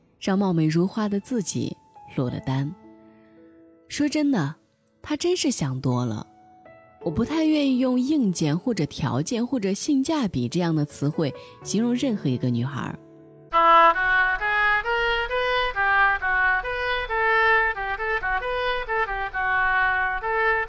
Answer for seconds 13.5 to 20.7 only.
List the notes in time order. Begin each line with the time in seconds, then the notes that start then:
13.52 E4
13.94 F#4
14.39 G#4
14.84 A#4
15.29 B4
15.74 G4
16.20 F#4
16.63 B4
17.08 A4
17.75 G4
17.98 A4
18.21 F#4
18.41 B4
18.87 A4
19.06 G4
19.33 F#4
20.21 A4